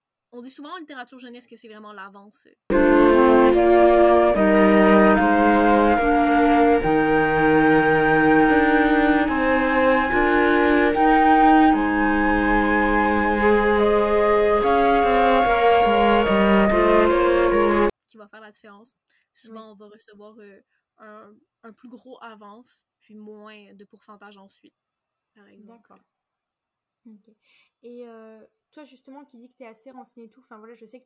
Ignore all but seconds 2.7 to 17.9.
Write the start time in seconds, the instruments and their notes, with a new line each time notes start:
2.70 cello A3, clarinet D4, viola F4, flute C5
3.11 clarinet C4
3.53 cello A#3, clarinet A#3, flute D5
4.34 cello G3, clarinet D#4, viola A#4, flute D#5
5.14 cello G#3, viola C5, flute F5
5.96 cello A#3, clarinet D4, viola A#4
6.82 cello D#3, clarinet D#4, flute G5
8.48 cello D4
9.26 cello C4, viola C5, flute G#5
10.09 cello D4, clarinet F4, viola A#4
10.93 clarinet D#4, cello D#4, flute G5
11.73 cello G#3, viola C5, flute G#5
13.38 clarinet G#4
13.78 flute D#5
14.62 cello C#4, viola C#5, flute F5
15.03 cello C4
15.45 cello A#3, clarinet A#4
15.85 cello G#3
16.24 cello G3, flute D#5
16.70 cello A3, clarinet F4, viola C5
17.09 cello A#3, flute C#5
17.50 cello G#3, viola A#4
17.71 viola G#4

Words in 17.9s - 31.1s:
qui va faire la différence. Souvent, on va recevoir un, un, plus gros avance, puis moins de pourcentage ensuite, par exemple. D'accord. Ok. Et toi justement qui dis que tu es assez renseignée tout, enfin voilà, je sais que